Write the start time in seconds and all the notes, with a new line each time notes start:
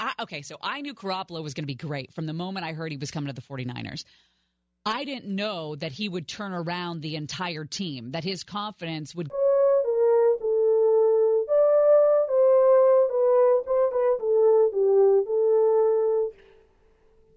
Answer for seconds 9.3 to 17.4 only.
9.30 C#5
9.84 A#4
10.40 A4
11.47 D5
12.28 C5
13.09 B4
13.66 C5
13.91 B4
14.19 A4
14.72 G4
15.26 A4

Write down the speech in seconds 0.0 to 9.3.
I, okay, so I knew Garoppolo was going to be great from the moment I heard he was coming to the 49ers. I didn't know that he would turn around the entire team, that his confidence would